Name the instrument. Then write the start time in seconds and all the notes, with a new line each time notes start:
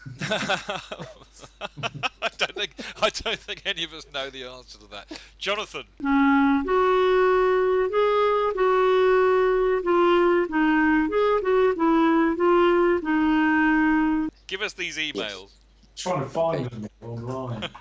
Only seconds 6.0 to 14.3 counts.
clarinet
6.00 C#4
6.64 F#4
7.89 G#4
8.54 F#4
9.82 F4
10.48 D#4
11.08 G#4
11.41 F#4
11.76 E4
12.36 F4
13.02 D#4